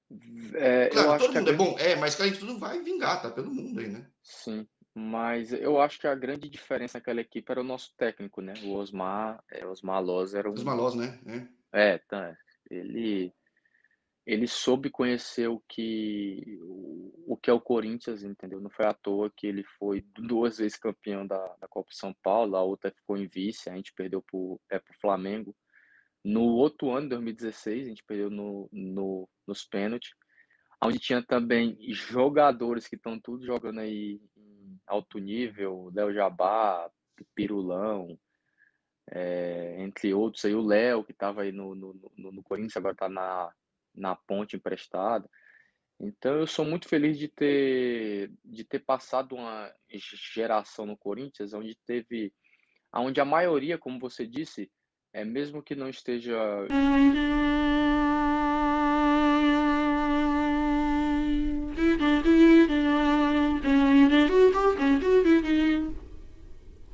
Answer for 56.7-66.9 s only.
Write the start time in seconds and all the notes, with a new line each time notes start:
56.70 C#4
57.13 D4
61.77 E4
61.99 D4
62.24 E4
62.68 D4
63.64 C#4
64.10 D4
64.29 F#4
64.53 G4
64.77 C#4
65.01 F#4
65.24 E4
65.43 D#4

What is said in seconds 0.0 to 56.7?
É, claro, todo mundo é bom, é, mas claro, tudo vai vingar, tá pelo mundo aí, né? Sim, mas eu acho que a grande diferença naquela equipe era o nosso técnico, né? O Osmar, é, Osmar Loz era um. Osmar Loz, né? É, é tá. Ele ele soube conhecer o que o, o, que é o Corinthians, entendeu? Não foi à toa que ele foi duas vezes campeão da, da Copa São Paulo, a outra ficou em vice, a gente perdeu para o é, Flamengo. No outro ano, 2016, a gente perdeu no, no, nos pênaltis, onde tinha também jogadores que estão tudo jogando aí em alto nível, Léo Jabá, Pirulão, é, entre outros aí, o Léo, que estava aí no, no, no, no Corinthians, agora está na na ponte emprestada. Então eu sou muito feliz de ter de ter passado uma geração no Corinthians onde teve onde a maioria, como você disse, é mesmo que não esteja